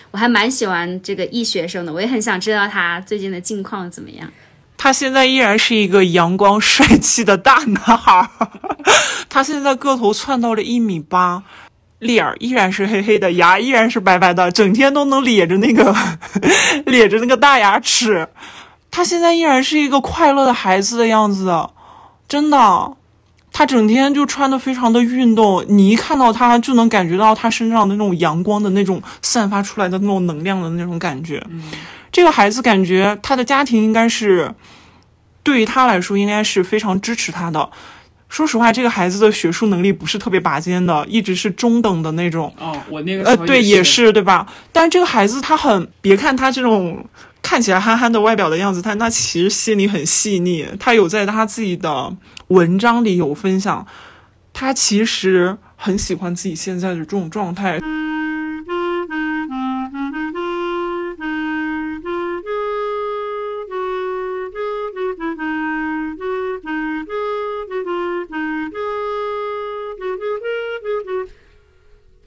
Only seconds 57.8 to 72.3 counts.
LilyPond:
\new Staff \with { instrumentName = "clarinet" } { \time 4/4 \tempo 4 = 143 dis'2 f'4 dis'4 | c'4 cis'8 dis'8 f'2 | dis'2 f'4 gis'4~ | gis'2 fis'2 |
gis'4 fis'8 e'8 dis'2 | fis'4 dis'4 gis'4. fis'8 | f'4 dis'4 gis'2~ | gis'4 fis'8 gis'8 ais'4 gis'8 fis'8 | }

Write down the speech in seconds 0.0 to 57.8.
我还蛮喜欢这个易学生的，我也很想知道他最近的近况怎么样。他现在依然是一个阳光帅气的大男孩，他现在个头窜到了一米八，脸儿依然是黑黑的，牙依然是白白的，整天都能咧着那个咧着那个大牙齿。他现在依然是一个快乐的孩子的样子，真的。他整天就穿的非常的运动，你一看到他就能感觉到他身上的那种阳光的那种散发出来的那种能量的那种感觉。这个孩子感觉他的家庭应该是对于他来说应该是非常支持他的。说实话，这个孩子的学术能力不是特别拔尖的，一直是中等的那种。哦，我那个呃，对，也是对吧？但是这个孩子他很，别看他这种看起来憨憨的外表的样子，他他其实心里很细腻。他有在他自己的文章里有分享，他其实很喜欢自己现在的这种状态。